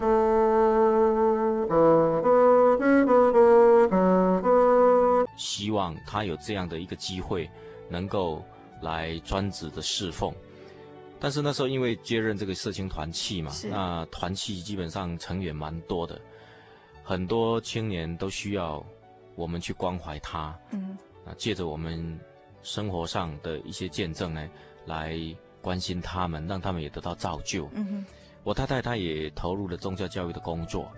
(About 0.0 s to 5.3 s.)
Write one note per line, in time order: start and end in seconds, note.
0.00 1.66 A3
1.69 2.22 E3
2.22 2.77 B3
2.78 3.06 C#4
3.06 3.32 B3
3.32 3.87 A#3
3.90 4.42 F#3
4.42 5.25 B3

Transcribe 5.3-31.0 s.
希望他有这样的一个机会，能够来专职的侍奉。但是那时候因为接任这个社青团契嘛，那团契基本上成员蛮多的，很多青年都需要我们去关怀他。嗯，那借着我们生活上的一些见证呢，来关心他们，让他们也得到造就。嗯哼，我太太她也投入了宗教教育的工作。